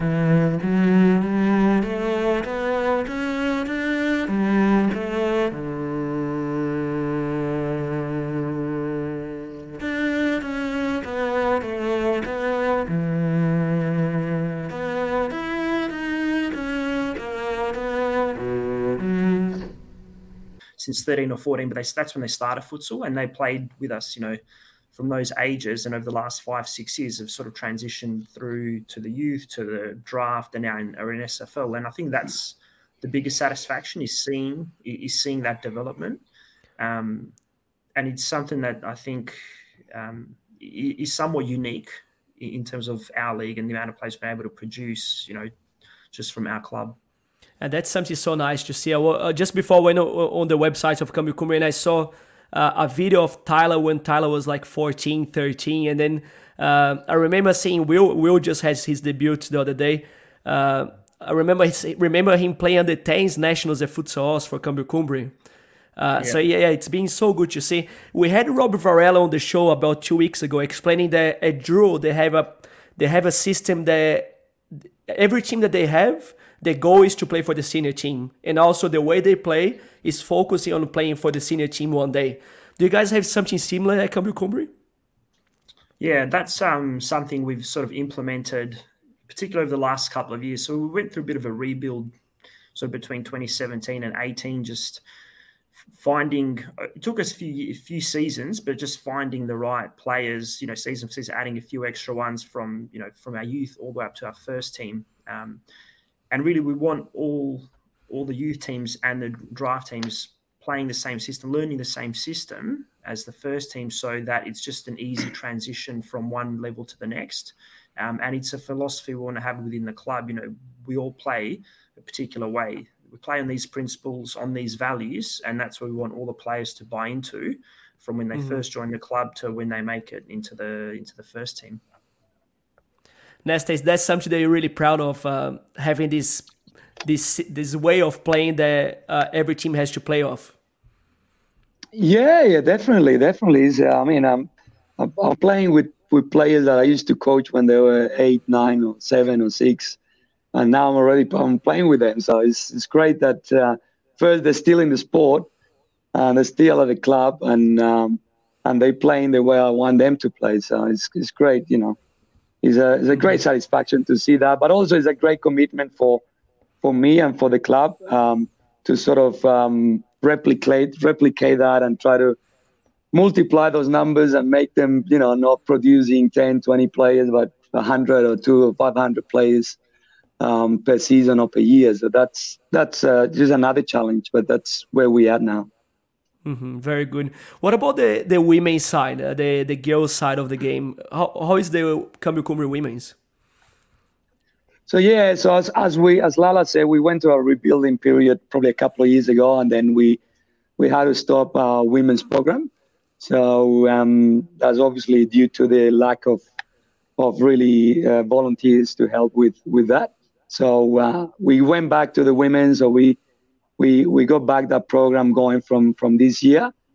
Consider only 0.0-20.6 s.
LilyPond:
\new Staff \with { instrumentName = "cello" } { \time 4/4 \tempo 4 = 98 e4 fis4 g4 a4 | b4 cis'4 d'4 g4 | a4 d2.~ | d1 |
d'4 cis'4 b4 a4 | b4 e2. | b4 e'4 dis'4 cis'4 | ais4 b4 b,4 fis4 | }